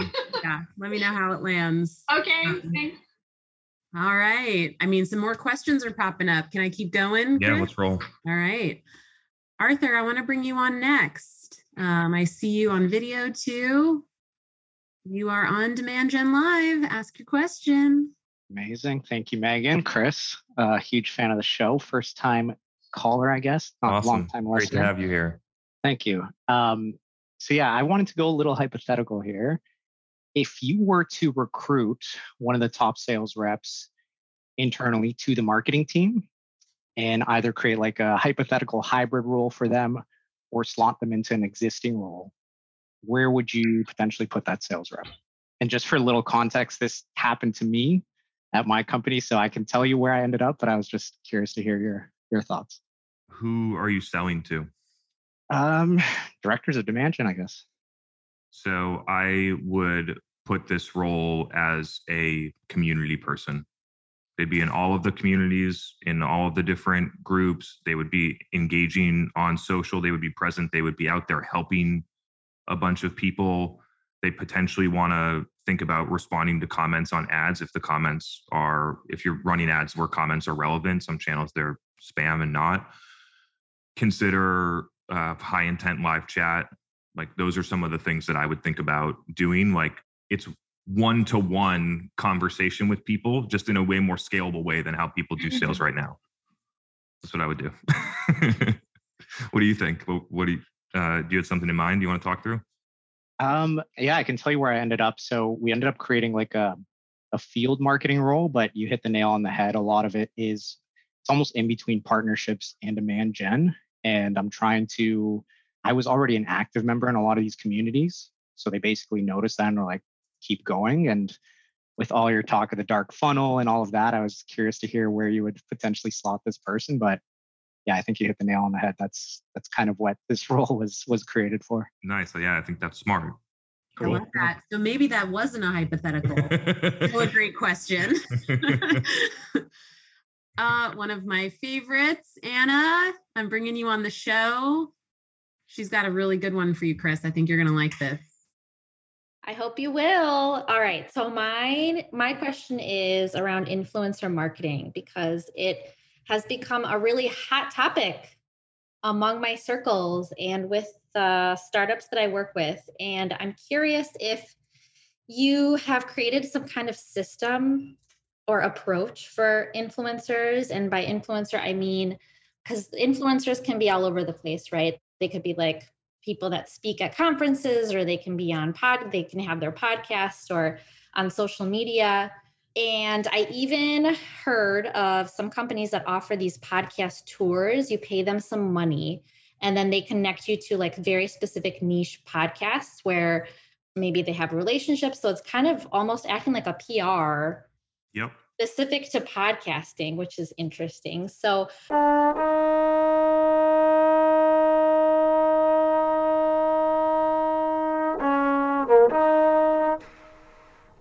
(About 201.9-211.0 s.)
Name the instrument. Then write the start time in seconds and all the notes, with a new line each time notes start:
trombone
201.90 D4
202.36 D#4
208.20 C#4
208.87 A#3
209.10 D#4